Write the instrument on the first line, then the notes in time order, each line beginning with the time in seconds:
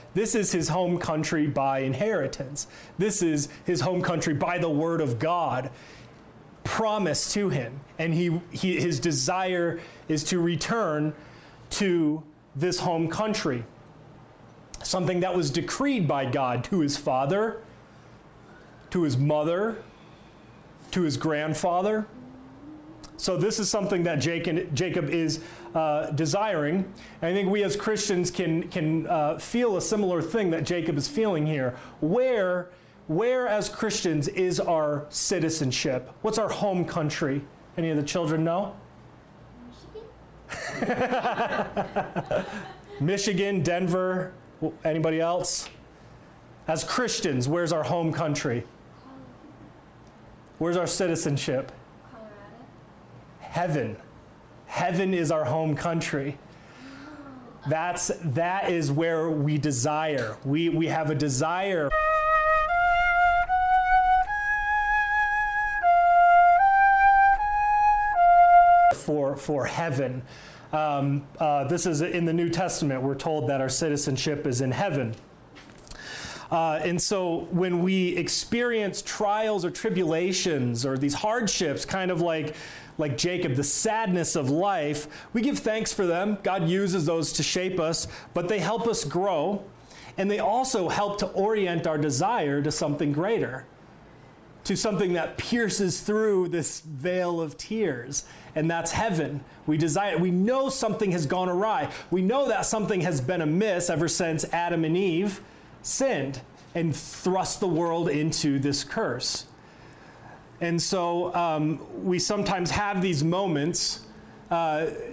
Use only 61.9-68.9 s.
flute
61.90 D#5
62.68 F5
63.46 F#5
64.26 G#5
65.82 F5
66.58 G5
67.37 G#5
68.14 F5